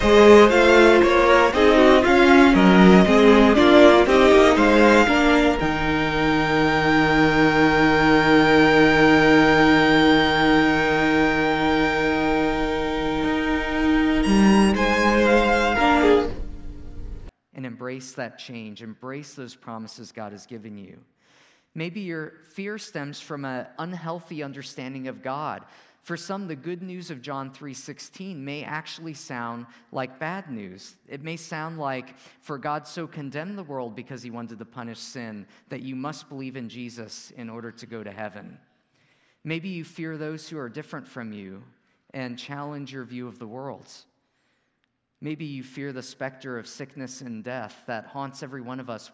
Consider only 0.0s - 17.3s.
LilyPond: <<
  \new Staff \with { instrumentName = "violin" } { \time 4/4 \tempo 4 = 118 dis''4 f''4 cis''4 dis''4 | f''4 dis''2 d''4 | dis''4 f''2 g''4~ | g''1~ |
g''1~ | g''1~ | g''1 | ais''4 gis''4 f''2 | }
  \new Staff \with { instrumentName = "violin" } { \time 4/4 c''2~ c''8 ais'8 gis'8 fis'8 | f'4 ais'4 gis'4 f'4 | g'4 c''4 ais'2~ | ais'1~ |
ais'1~ | ais'1~ | ais'1~ | ais'4 c''2 ais'8 gis'8 | }
  \new Staff \with { instrumentName = "viola" } { \time 4/4 gis'4 f'2 dis'4 | cis'2 c'4 d'8. f'16 | dis'2 d'4 dis'4~ | dis'1~ |
dis'1~ | dis'1~ | dis'1~ | dis'2. d'4 | }
  \new Staff \with { instrumentName = "cello" } { \time 4/4 gis4 a4 ais4 c'4 | cis'4 fis4 gis4 ais4 | c'8 ais8 gis4 ais4 dis4~ | dis1~ |
dis1~ | dis1~ | dis2 dis'2 | g4 gis2 ais4 | }
>>